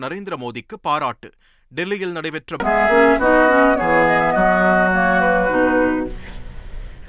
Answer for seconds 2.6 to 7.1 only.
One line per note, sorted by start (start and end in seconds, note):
2.60 2.88 G#3
2.60 2.89 B3
2.60 3.19 G#4
2.60 3.20 E5
2.88 3.17 A#3
2.88 3.19 C#4
3.17 3.75 B3
3.17 3.48 D#4
3.17 3.77 F#4
3.17 3.75 D#5
3.48 3.74 C#4
3.74 4.90 B3
3.74 4.34 G#4
3.74 4.04 C#5
3.80 4.35 E3
4.06 4.19 D#5
4.19 4.31 E5
4.31 5.50 F#3
4.31 6.07 F#4
4.31 4.89 D#5
4.91 5.48 A#3
4.91 5.19 C#5
5.19 6.06 B4
5.48 6.08 B2
5.48 6.06 D#4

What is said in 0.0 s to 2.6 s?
நரேந்திர மோடிக்கு பாராட்டு. டெல்லியில் நடைபெற்ற